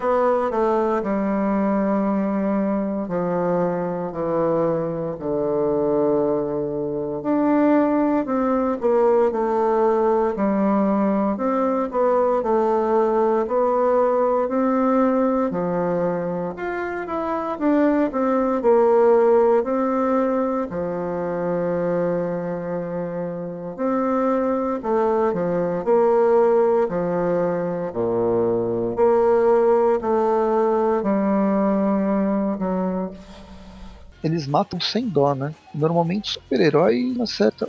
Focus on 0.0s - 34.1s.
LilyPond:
\new Staff \with { instrumentName = "bassoon" } { \time 4/4 \tempo 4 = 58 b8 a8 g2 f4 | e4 d2 d'4 | c'8 ais8 a4 g4 c'8 b8 | a4 b4 c'4 f4 |
f'8 e'8 d'8 c'8 ais4 c'4 | f2. c'4 | a8 f8 ais4 f4 ais,4 | ais4 a4 g4. fis8 | }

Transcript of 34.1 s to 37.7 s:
Eles matam sem dó, né? Normalmente super-herói acerta.